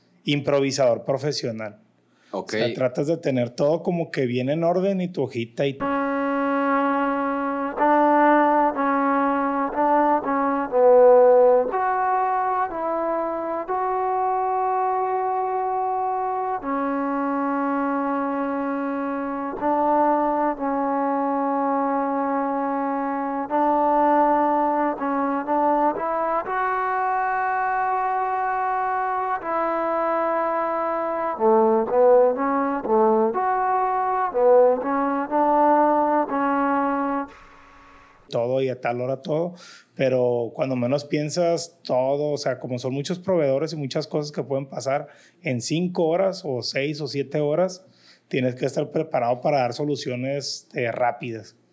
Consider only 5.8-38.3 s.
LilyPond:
\new Staff \with { instrumentName = "trombone" } { \time 4/4 \tempo 4 = 61 cis'2 d'4 cis'4 | d'8 cis'8 b4 fis'4 e'4 | fis'2. cis'4~ | cis'2 d'4 cis'4~ |
cis'2 d'4. cis'8 | d'8 e'8 fis'2. | e'2 a8 b8 cis'8 a8 | fis'4 b8 cis'8 d'4 cis'4 | }